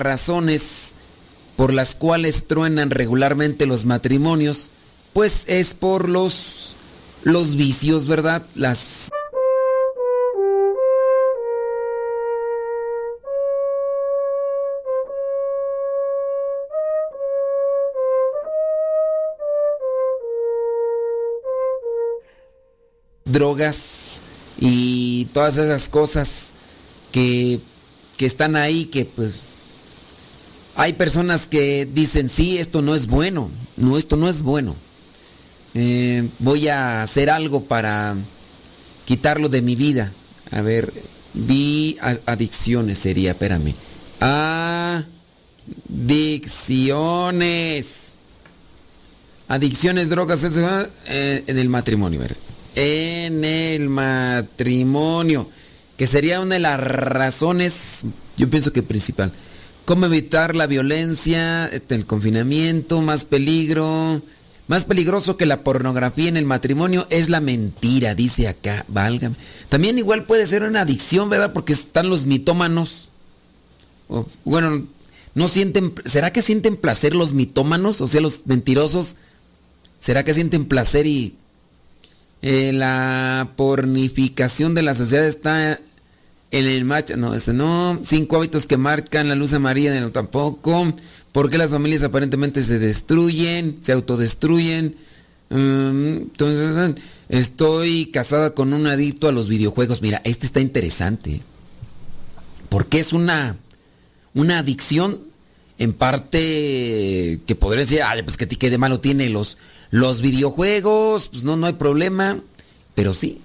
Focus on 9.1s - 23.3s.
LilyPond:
\new Staff \with { instrumentName = "horn" } { \time 4/4 \tempo 4 = 146 d''8 c''4. b'4 g'4 | c''4. ais'2~ ais'8~ | ais'2 cis''2~ | cis''2 c''8 cis''4.~ |
cis''2~ cis''8 dis''4 cis''8~ | cis''4. c''4 d''16 dis''4~ dis''16~ | dis''4 d''4 c''4 ais'4~ | ais'2 c''4 ais'4 | }